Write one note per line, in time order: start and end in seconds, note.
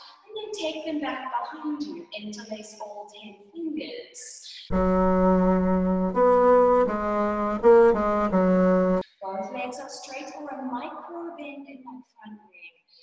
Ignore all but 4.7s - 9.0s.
4.71 6.13 F#3
6.13 6.86 B3
6.86 7.58 G#3
7.62 7.93 A#3
7.93 8.29 G#3
8.31 9.01 F#3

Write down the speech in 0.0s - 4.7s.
then take them back behind you. Interlace all 10 fingers.